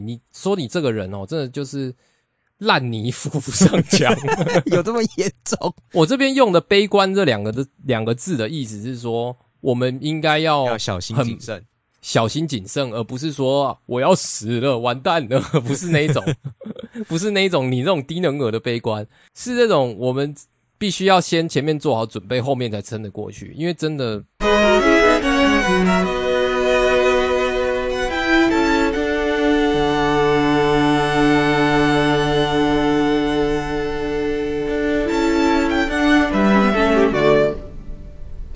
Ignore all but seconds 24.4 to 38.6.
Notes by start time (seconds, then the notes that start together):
24.40 G#3 G#4 B4 D#5
24.61 F#4 A#4
24.79 C#4 E4 G#4 E5
25.00 B3 D#4
25.21 A#3 C#4 C#5 F#5
25.45 G#3
25.61 F#3 F#4 B4
25.85 A#4 E5
26.01 B3 B4 D#5
27.90 F#5
28.08 E4 G5
28.49 C#4 A4 A5
28.93 D4 F#5
29.74 D3
34.68 D4
35.05 C#4 E4 A5
35.69 G5
35.87 D4 F#5
36.30 G3 B4 E5
36.52 C#4
36.62 B3
36.73 A3 C#4 A4
36.94 G4
37.11 D3 A3 F#4 D5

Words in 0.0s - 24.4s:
你说你这个人哦，真的就是烂泥扶不上墙，有这么严重？我这边用的“悲观”这两个的两个字的意思是说，我们应该要要小心谨慎。小心谨慎，而不是说我要死了，完蛋了，不是那一种，不是那一种你这种低能儿的悲观，是这种我们必须要先前面做好准备，后面才撑得过去。因为真的